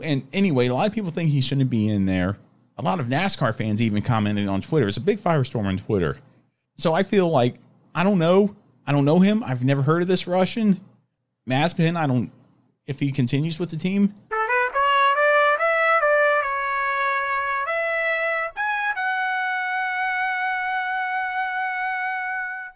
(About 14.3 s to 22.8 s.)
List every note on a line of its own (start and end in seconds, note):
14.31 14.48 A4
14.48 14.69 B4
14.73 15.15 C#5
15.15 15.57 D5
15.58 16.00 E5
16.00 16.41 D5
16.41 17.66 C#5
17.66 18.50 E5
18.55 18.95 G#5
18.95 22.75 F#5